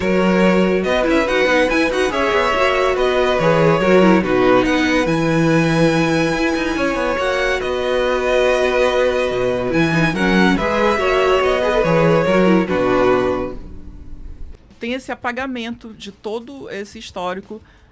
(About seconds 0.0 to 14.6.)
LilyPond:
<<
  \new Staff \with { instrumentName = "violin" } { \time 4/4 \tempo 4 = 142 cis''2 dis''8 e''8 fis''4 | gis''8 fis''8 e''2 dis''4 | cis''2 b'4 fis''4 | gis''1~ |
gis''4 fis''4 dis''2~ | dis''2. gis''4 | fis''4 e''2 dis''4 | cis''2 b'2 | }
  \new Staff \with { instrumentName = "violin" } { \time 4/4 ais'2 b'2~ | b'4 cis''2 b'4~ | b'4 ais'4 fis'4 b'4~ | b'1 |
cis''2 b'2~ | b'1 | ais'4 b'4 cis''4. b'8~ | b'4 ais'4 fis'2 | }
  \new Staff \with { instrumentName = "viola" } { \time 4/4 fis'2~ fis'8 e'8 fis'8 dis'8 | e'8 fis'8 gis'4 fis'2 | gis'4 fis'8 e'8 dis'2 | e'1~ |
e'4 fis'2.~ | fis'2. e'8 dis'8 | cis'4 gis'4 fis'4. gis'16 a'16 | gis'4 fis'8 e'8 d'2 | }
  \new Staff \with { instrumentName = "cello" } { \time 4/4 fis2 b8 cis'8 dis'8 b8 | e'8 dis'8 cis'8 b8 ais4 b4 | e4 fis4 b,4 b4 | e2. e'8 dis'8 |
cis'8 b8 ais4 b2~ | b2 b,4 e4 | fis4 gis4 ais4 b4 | e4 fis4 b,2 | }
>>